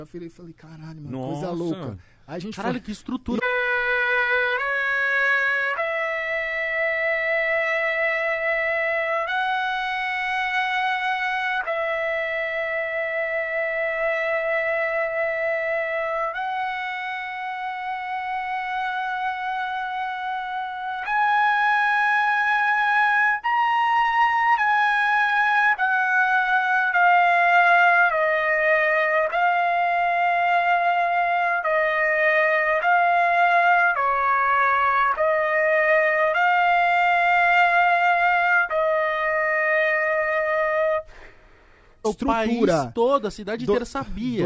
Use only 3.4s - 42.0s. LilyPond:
\new Staff \with { instrumentName = "trumpet" } { \time 4/4 \tempo 4 = 51 b'4 cis''4 e''2~ | e''4 fis''2 e''4~ | e''2. fis''4~ | fis''2. gis''4~ |
gis''4 ais''4 gis''4 fis''4 | f''4 dis''4 f''2 | dis''4 f''4 cis''4 dis''4 | f''2 dis''2 | }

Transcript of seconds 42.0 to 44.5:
Estrutura. O país todo, a cidade Do- inteira sabia.